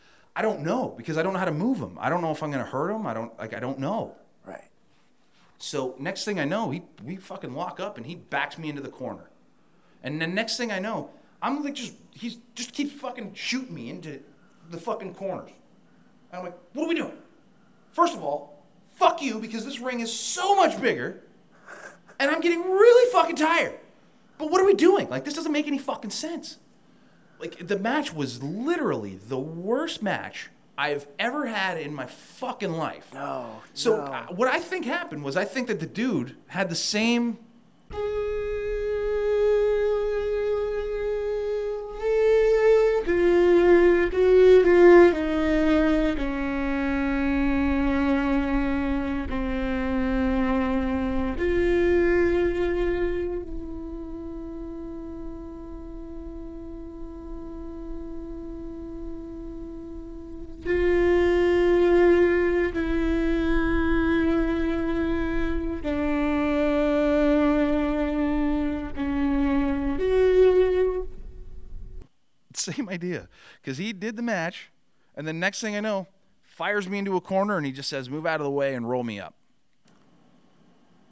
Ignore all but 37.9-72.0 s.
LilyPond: \new Staff \with { instrumentName = "viola" } { \time 4/4 \tempo 4 = 58 gis'1 | a'4 f'4 fis'8 f'8 dis'4 | cis'2. c'4~ | c'4 f'2 e'4~ |
e'1~ | e'2 f'2 | e'2. d'4~ | d'2 cis'4 fis'4 | }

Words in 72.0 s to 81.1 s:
same idea because he did the match, and then next thing I know, fires me into a corner and he just says, "Move out of the way and roll me up."